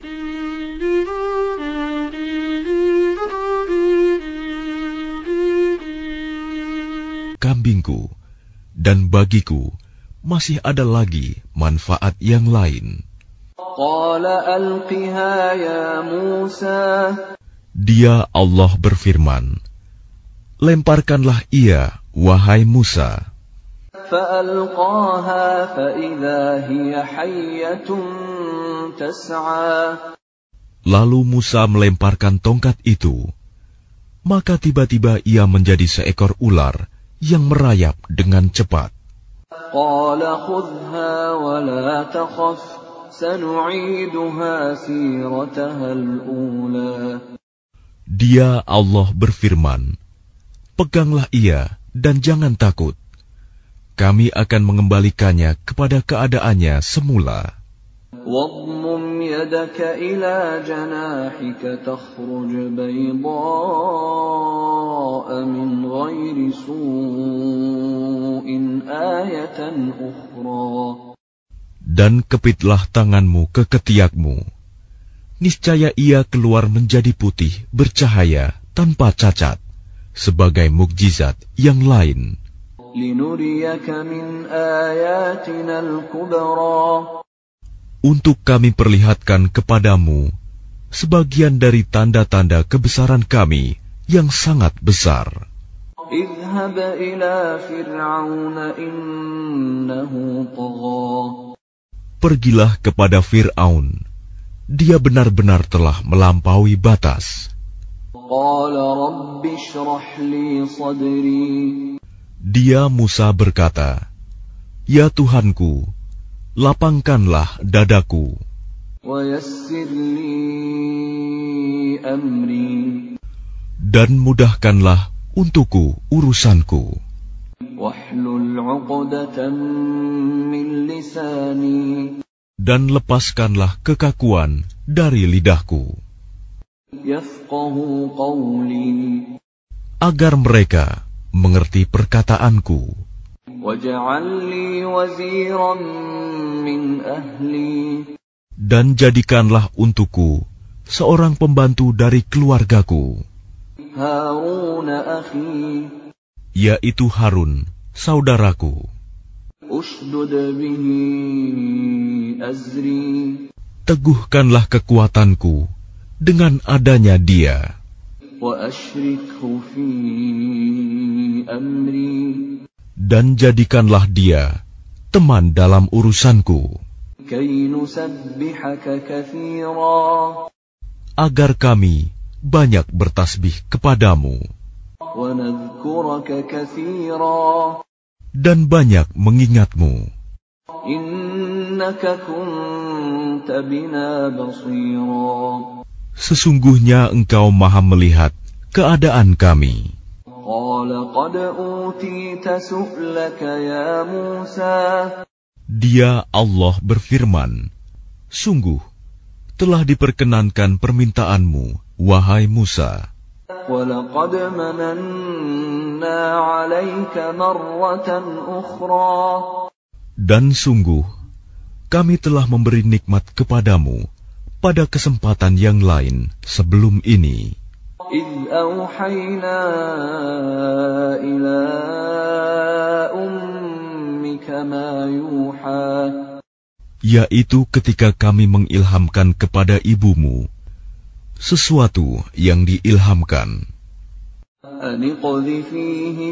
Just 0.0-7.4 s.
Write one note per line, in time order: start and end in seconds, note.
0.03 0.80 D#4
0.80 1.05 F4
1.05 1.58 G4
1.58 2.10 D4
2.12 2.64 D#4
2.64 3.16 F4
3.16 3.29 G#4
3.30 3.67 G4
3.67 4.19 F4
4.19 5.24 D#4
5.25 5.78 F4
5.80 7.35 D#4